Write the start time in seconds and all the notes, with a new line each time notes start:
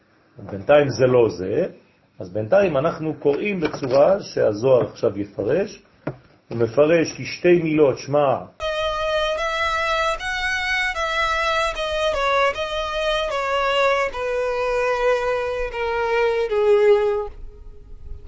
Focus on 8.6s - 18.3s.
8.60 D#5
9.37 E5
10.19 F#5
10.94 E5
11.75 D#5
12.13 C#5
12.54 D#5
13.30 C#5
14.12 B4
15.72 A#4
16.48 G#4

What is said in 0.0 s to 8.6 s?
בינתיים זה לא זה, אז בינתיים אנחנו קוראים בצורה שהזוהר עכשיו יפרש, הוא מפרש כי שתי מילות שמע